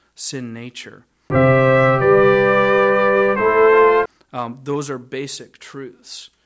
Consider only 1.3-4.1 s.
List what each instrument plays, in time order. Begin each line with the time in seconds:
1.30 tuba C3, trombone G4, horn C5, trumpet E5
2.00 tuba G3, horn B4, trumpet D5
3.35 tuba A3, trombone E4, horn A4, trumpet C5
3.72 trombone F4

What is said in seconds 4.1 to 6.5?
Um, those are basic truths.